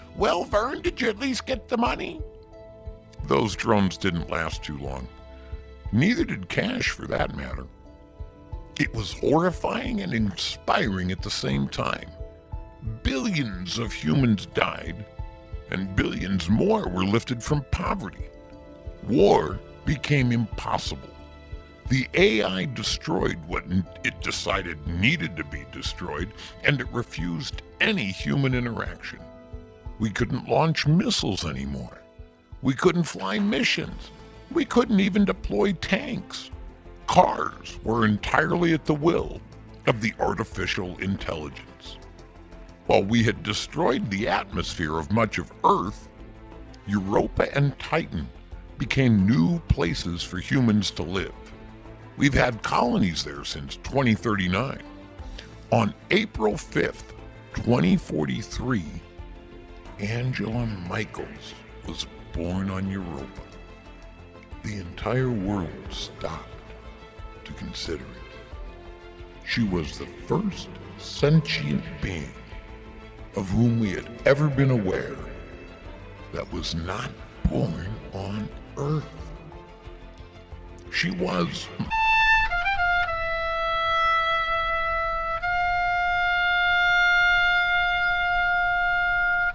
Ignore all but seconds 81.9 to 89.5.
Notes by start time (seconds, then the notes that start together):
81.90 A5
82.49 F5
82.64 G5
82.77 F5
83.06 E5
85.41 F5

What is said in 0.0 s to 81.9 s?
"Well, Vern, did you at least get the money?" Those drones didn't last too long. Neither did cash, for that matter. It was horrifying and inspiring at the same time. Billions of humans died, and billions more were lifted from poverty. War became impossible. The AI destroyed what it decided needed to be destroyed, and it refused any human interaction. We couldn't launch missiles anymore. We couldn't fly missions. We couldn't even deploy tanks. Cars were entirely at the will of the artificial intelligence. While we had destroyed the atmosphere of much of Earth, Europa and Titan became new places for humans to live. We've had colonies there since 2039. On April 5th, 2043, Angela Michaels was born on Europa the entire world stopped to consider it. She was the first sentient being of whom we had ever been aware that was not born on Earth. She was